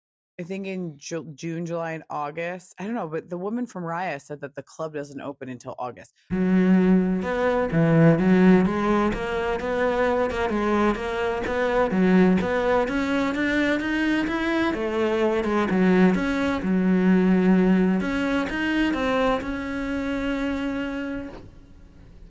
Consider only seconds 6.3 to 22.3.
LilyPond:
\new Staff \with { instrumentName = "cello" } { \time 4/4 \tempo 4 = 128 fis2 b4 e4 | fis4 gis4 ais4 b4~ | b8 ais8 gis4 ais4 b4 | fis4 b4 cis'4 d'4 |
dis'4 e'4 a4. gis8 | fis4 cis'4 fis2~ | fis4 cis'4 dis'4 c'4 | cis'1 | }